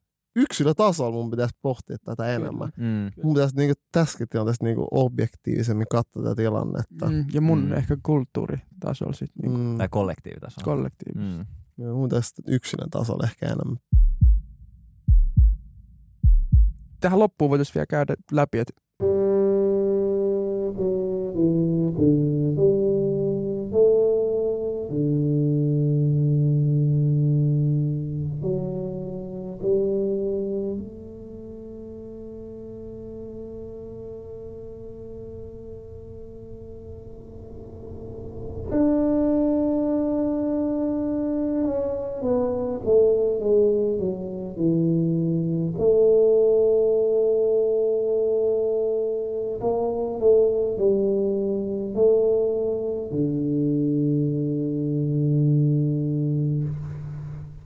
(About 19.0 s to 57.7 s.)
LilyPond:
\new Staff \with { instrumentName = "tuba" } { \time 4/4 \tempo 4 = 51 g4. fis8 e8 d8 g4 | a4 d2. | fis4 g4 a2~ | a1~ |
a8. d'2~ d'8 cis'8 b16~ | b16 a8 gis8 fis8 e4 a4~ a16~ | a2 ais8 a8 g4 | a4 d2. | }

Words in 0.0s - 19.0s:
yksilötasolla mun pitäisi pohtia tätä enemmän. Mm. Mun pitäisi niinku tässäkin tilanteessa niinku objektiivisemmin katsoa tätä tilannetta. Mm, ja mun Mm. ehkä kulttuuritasolla sitten niin Mm. Tai kollektiivitasolla. kollektiivi. Mm. Ja mun pitäisi yksilön tasolla ehkä enemmän. Tähän loppuun voitaisiin vielä käydä läpi, että